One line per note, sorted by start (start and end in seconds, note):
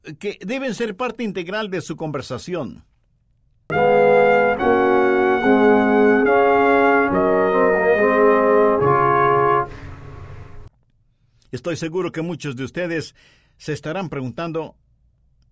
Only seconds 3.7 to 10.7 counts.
3.70 4.58 G#3
3.70 4.56 B3
3.70 4.55 G#4
3.70 4.55 F5
4.57 5.43 A#3
4.57 5.41 C#4
4.57 5.41 F#4
4.57 6.25 F#5
5.41 6.25 G#3
5.41 6.24 C4
5.41 7.10 G#4
6.24 7.09 C#4
6.24 7.51 C#4
6.24 7.09 F5
7.10 7.95 F#3
7.10 7.96 A#4
7.10 8.80 D#5
7.51 7.72 C4
7.76 7.97 A#3
7.95 8.79 G#3
7.95 8.83 C4
7.95 9.66 G#4
8.80 9.65 C#3
8.80 9.68 F4
8.80 9.64 C#5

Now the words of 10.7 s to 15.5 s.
Estoy seguro que muchos de ustedes se estarán preguntando,